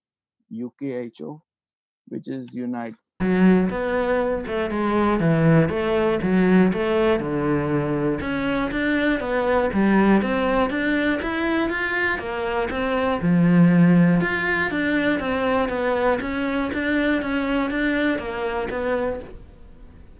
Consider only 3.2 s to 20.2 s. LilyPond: \new Staff \with { instrumentName = "cello" } { \time 4/4 \tempo 4 = 120 fis4 b4. a8 gis4 | e4 a4 fis4 a4 | d2 cis'4 d'4 | b4 g4 c'4 d'4 |
e'4 f'4 ais4 c'4 | f2 f'4 d'4 | c'4 b4 cis'4 d'4 | cis'4 d'4 ais4 b4 | }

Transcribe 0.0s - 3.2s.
UKHO, which is Unite.